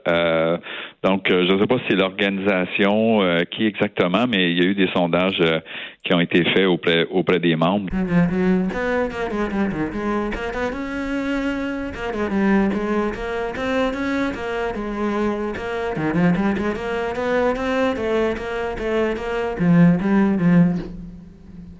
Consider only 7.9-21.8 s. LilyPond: \new Staff \with { instrumentName = "cello" } { \time 4/4 \tempo 4 = 149 fis8 f8 fis4 b4 ais8 gis8 | g8 dis8 gis4 ais8 b8 cis'4~ | cis'2 ais8 gis8 g4 | gis4 ais4 c'4 cis'4 |
ais4 gis2 ais4 | dis8 f8 g8 gis8 ais4 b4 | c'4 a4 ais4 a4 | ais4 f4 g4 f4 | }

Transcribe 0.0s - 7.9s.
Euh, donc, euh, je ne sais pas si c'est l'organisation euh, qui exactement, mais il y a eu des sondages qui ont été faits auprès, auprès des membres.